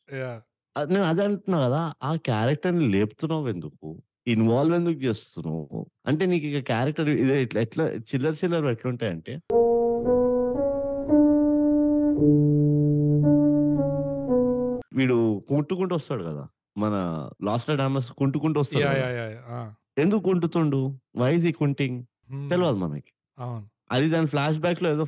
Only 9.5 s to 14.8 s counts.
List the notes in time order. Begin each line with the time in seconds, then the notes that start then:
9.50 A#3
10.04 B3
10.54 C#4
11.09 D4
12.18 D3
13.22 D4
13.75 C#4
14.28 B3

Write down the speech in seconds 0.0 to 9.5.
యాహ్! అది నేను అదే అంటున్నా కదా! ఆ క్యారెక్టర్‌ని లేపుతున్నావెందుకు? ఇన్వాల్వ్ ఎందుకు చేస్తున్నావు? అంటే నీకు ఇక క్యారెక్టర్ ఇదే ఇట్లా ఎట్లా చిల్లర చిల్లరవి ఎట్లుంటాయంటే